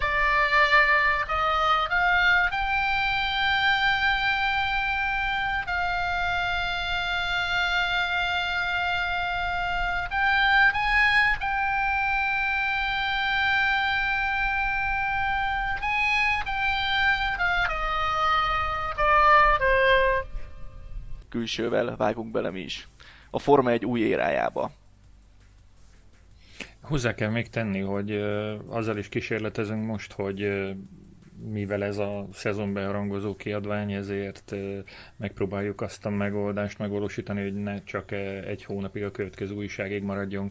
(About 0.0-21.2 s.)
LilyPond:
\new Staff \with { instrumentName = "oboe" } { \time 4/4 \tempo 4 = 95 d''2 dis''4 f''4 | g''1~ | g''4 f''2.~ | f''1 |
g''4 gis''4 g''2~ | g''1~ | g''4 gis''4 g''4. f''8 | dis''2 d''4 c''4 | }